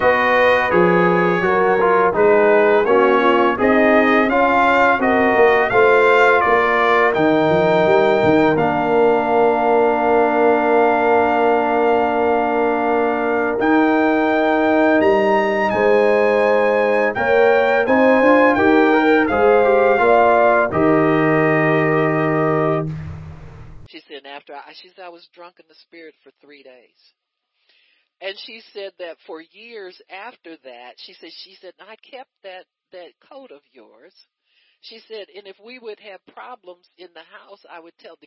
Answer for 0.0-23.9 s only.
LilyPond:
<<
  \new Staff \with { instrumentName = "trumpet" } { \time 4/4 \tempo 4 = 84 dis''4 cis''2 b'4 | cis''4 dis''4 f''4 dis''4 | f''4 d''4 g''2 | f''1~ |
f''2. g''4~ | g''4 ais''4 gis''2 | g''4 gis''4 g''4 f''4~ | f''4 dis''2. | }
  \new Staff \with { instrumentName = "horn" } { \time 4/4 b'2 ais'4 gis'4 | fis'8 f'8 dis'4 cis'4 ais'4 | c''4 ais'2.~ | ais'1~ |
ais'1~ | ais'2 c''2 | cis''4 c''4 ais'4 c''4 | d''4 ais'2. | }
  \new Staff \with { instrumentName = "trombone" } { \time 4/4 fis'4 gis'4 fis'8 f'8 dis'4 | cis'4 gis'4 f'4 fis'4 | f'2 dis'2 | d'1~ |
d'2. dis'4~ | dis'1 | ais'4 dis'8 f'8 g'8 ais'8 gis'8 g'8 | f'4 g'2. | }
  \new Staff \with { instrumentName = "tuba" } { \time 4/4 b4 f4 fis4 gis4 | ais4 c'4 cis'4 c'8 ais8 | a4 ais4 dis8 f8 g8 dis8 | ais1~ |
ais2. dis'4~ | dis'4 g4 gis2 | ais4 c'8 d'8 dis'4 gis4 | ais4 dis2. | }
>>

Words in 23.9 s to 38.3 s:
She said, after I, she said, I was drunk in the spirit for three days. And she said that for years after that, she said, she said, I kept that, that coat of yours. She said, and if we would have problems in the house, I would tell the